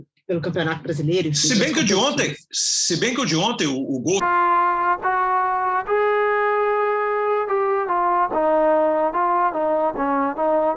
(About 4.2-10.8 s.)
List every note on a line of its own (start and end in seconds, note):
4.20 4.98 F4
5.03 5.85 F#4
5.87 7.48 G#4
7.48 7.88 G4
7.88 8.29 F4
8.33 9.13 D#4
9.13 9.52 F4
9.52 9.93 D#4
9.96 10.35 C#4
10.35 10.76 D#4